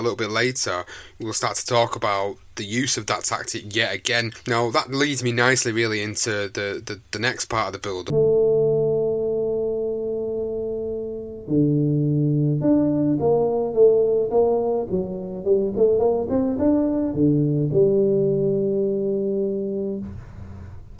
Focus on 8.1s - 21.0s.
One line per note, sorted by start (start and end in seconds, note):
8.10 11.47 A3
11.47 12.61 D3
12.61 13.17 D4
13.19 13.73 A#3
13.73 14.30 A3
14.30 14.87 A#3
14.90 15.44 F#3
15.44 15.73 G3
15.76 15.99 A3
15.99 16.27 A#3
16.29 16.57 C4
16.58 17.13 D4
17.13 17.70 D3
17.72 19.99 G3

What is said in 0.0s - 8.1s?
a little bit later, we'll start to talk about the use of that tactic yet again. Now that leads me nicely really into the, the, the next part of the build